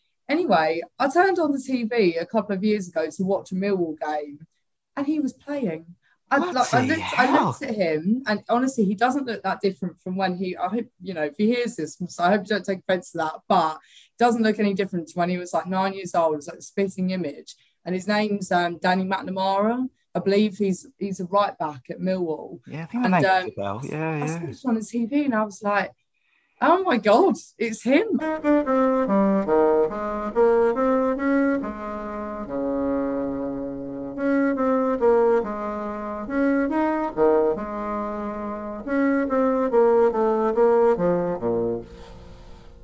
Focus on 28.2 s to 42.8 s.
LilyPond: \new Staff \with { instrumentName = "bassoon" } { \time 4/4 \tempo 4 = 141 dis'8 d'8 c'4 g4 dis4 | gis4 ais4 c'4 cis'4 | gis2 cis2~ | cis2 cis'4 c'4 |
ais4 gis2 cis'4 | dis'4 dis4 gis2~ | gis4 cis'4 c'4 ais4 | a4 ais4 f4 ais,4 | }